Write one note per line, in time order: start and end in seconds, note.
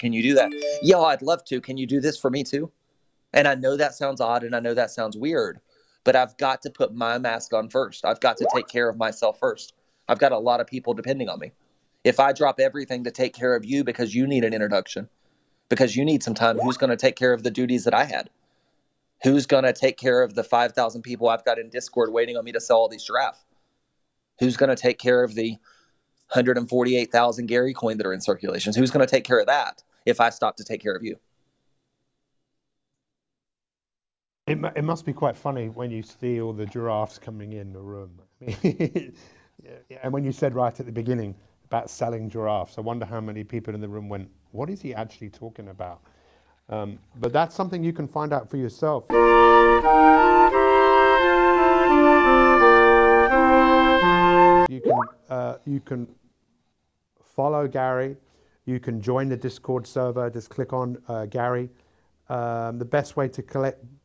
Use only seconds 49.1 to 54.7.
49.10 49.80 A#3
49.10 49.80 F4
49.10 49.81 D5
49.10 49.82 A#5
49.81 50.16 D#4
49.81 50.51 D#4
49.81 50.50 A#4
49.81 50.16 G5
50.16 50.50 F4
50.16 50.51 A5
50.50 51.20 E4
50.50 51.18 G4
50.50 51.90 C5
50.50 51.19 A#5
51.18 53.28 F4
51.18 51.55 F4
51.18 52.59 A5
51.55 51.88 E4
51.88 52.23 D4
51.88 53.29 D5
52.23 52.58 C4
52.59 53.28 A#3
52.59 53.98 G5
53.28 53.98 C4
53.28 54.00 E4
53.28 54.66 C5
54.00 54.66 F3
54.00 54.66 F4
54.00 54.66 A5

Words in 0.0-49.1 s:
Can you do that? Yeah, I'd love to. Can you do this for me too? And I know that sounds odd and I know that sounds weird, but I've got to put my mask on first. I've got to take care of myself first. I've got a lot of people depending on me. If I drop everything to take care of you because you need an introduction, because you need some time, who's going to take care of the duties that I had? Who's going to take care of the 5,000 people I've got in Discord waiting on me to sell all these giraffe? Who's going to take care of the 148,000 Gary coin that are in circulations? Who's going to take care of that if I stop to take care of you? It, it must be quite funny when you see all the giraffes coming in the room. and when you said right at the beginning about selling giraffes, I wonder how many people in the room went, What is he actually talking about? Um, but that's something you can find out for yourself.